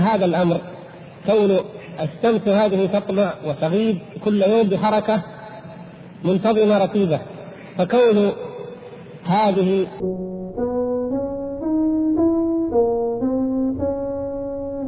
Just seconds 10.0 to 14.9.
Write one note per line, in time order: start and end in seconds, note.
10.00 10.54 F#3
10.57 11.10 B3
11.10 11.61 C#4
11.61 12.15 D#4
12.16 12.70 E4
12.71 13.20 A#3
13.20 13.74 C4
13.78 14.86 C#4